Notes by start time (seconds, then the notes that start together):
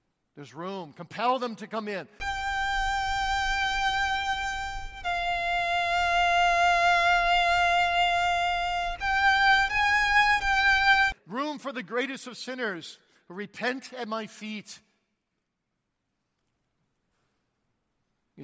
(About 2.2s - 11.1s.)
2.20 G5
5.03 F5
9.00 G5
9.69 G#5
10.40 G5